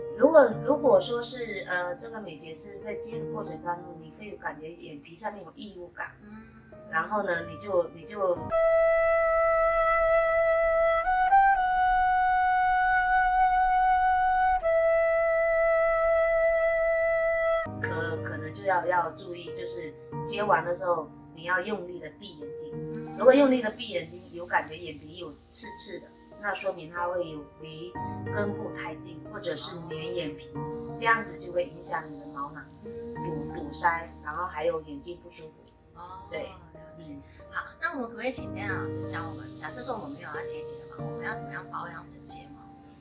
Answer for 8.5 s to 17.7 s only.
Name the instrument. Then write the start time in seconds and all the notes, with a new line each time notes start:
flute
8.50 E5
11.03 F#5
11.30 G5
11.55 F#5
14.61 E5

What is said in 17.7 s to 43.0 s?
可可能就要要注意，就是接完的时候你要用力的闭眼睛。嗯如果用力的闭眼睛，有感觉眼皮有刺刺的，那说明它会有离根部太近，或者是粘眼皮，这样子就会影响你的毛囊堵堵塞，然后还有眼睛不舒服。哦，对了解。嗯，好，那我们可不可以请 Dana 老师教我们？假设说我们没有要接睫毛，我们要怎么样保养我们的睫毛？